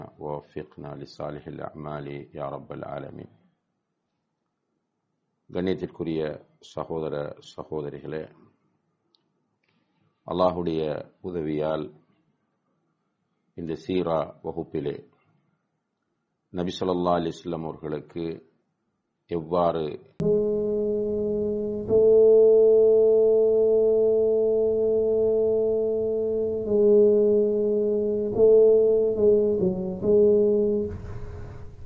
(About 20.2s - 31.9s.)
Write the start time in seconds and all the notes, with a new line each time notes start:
20.20 G#3
21.88 A3
26.65 G#3
28.35 A3
29.15 G#3
29.59 F#3
30.02 G#3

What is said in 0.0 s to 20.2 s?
ووفقنا لصالح الأعمال يا رب العالمين கண்ணியத்திற்குரிய சகோதர சகோதரிகளே அல்லாஹுடைய உதவியால் இந்த சீரா வகுப்பிலே நபி சொல்லா அலிஸ்லாம் அவர்களுக்கு எவ்வாறு